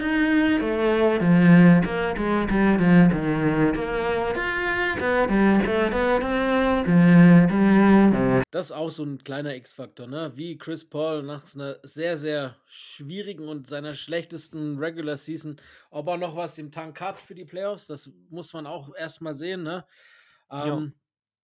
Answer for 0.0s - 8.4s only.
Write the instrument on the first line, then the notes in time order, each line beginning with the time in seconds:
cello
0.00 D#4
0.60 A3
1.20 F3
1.84 A#3
2.16 G#3
2.49 G3
2.79 F3
3.12 D#3
3.74 A#3
4.35 F4
4.99 B3
5.28 G3
5.65 A3
5.91 B3
6.21 C4
6.86 F3
7.50 G3
8.11 C3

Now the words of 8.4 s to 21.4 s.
Das ist auch so ein kleiner X-Faktor, ne? Wie Chris Paul nach einer sehr, sehr schwierigen und seiner schlechtesten Regular Season, ob er noch was im Tank hat für die Playoffs, das muss man auch erstmal sehen, ne? Ähm,